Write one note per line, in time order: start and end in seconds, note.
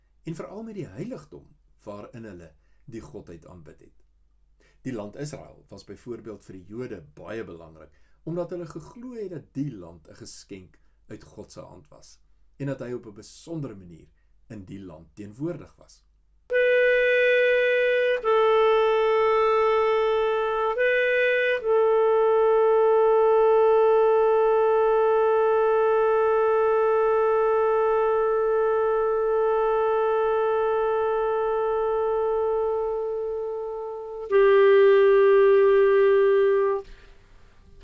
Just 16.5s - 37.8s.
16.50 18.19 B4
18.23 20.75 A4
20.75 21.60 B4
21.60 34.28 A4
34.29 36.83 G4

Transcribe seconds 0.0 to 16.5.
en veral met die heiligdom waarin hulle die godheid aanbid het. Die land Israel was byvoorbeeld vir die Jode baie belangrik omdat hulle geglo het dat die land 'n geskenk uit God se hand was en dat hy op 'n besondere manier in die land teenwoordig was.